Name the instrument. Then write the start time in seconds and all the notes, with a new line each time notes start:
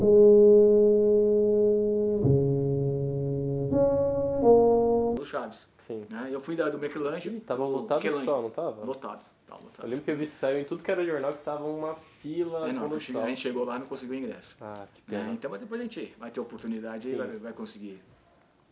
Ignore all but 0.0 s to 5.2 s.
tuba
0.00 G#3
2.23 C#3
3.71 C#4
4.42 A#3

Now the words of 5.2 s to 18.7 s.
do Chaves. Sim. Né? Eu fui da do. Ih, tava lotado sol, não tava? Lotado, tava Eu lotado. lembro que eu vi saiu em tudo que era jornal que tava uma fila É, não, eu a gente chegou lá e não conseguiu ingresso. Ah, que né? pena. Então mas depois a gente vai ter oportunidade e Sim. vai, vai conseguir.